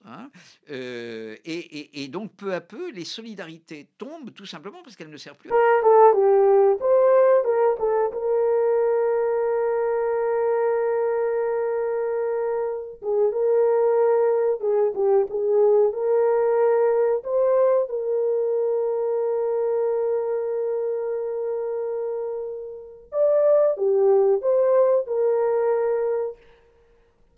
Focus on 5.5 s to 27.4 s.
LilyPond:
\new Staff \with { instrumentName = "horn" } { \time 4/4 \tempo 4 = 92 ais'8 a'8 g'4 c''4 ais'8 a'8 | ais'1~ | ais'2.~ ais'8 gis'8 | ais'2 gis'8 g'8 gis'4 |
ais'2 c''4 ais'4~ | ais'1~ | ais'2. d''4 | g'4 c''4 ais'2 | }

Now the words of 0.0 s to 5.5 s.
Hein, et, donc, peu à peu, les solidarités tombent tout simplement parce qu'elles ne servent plus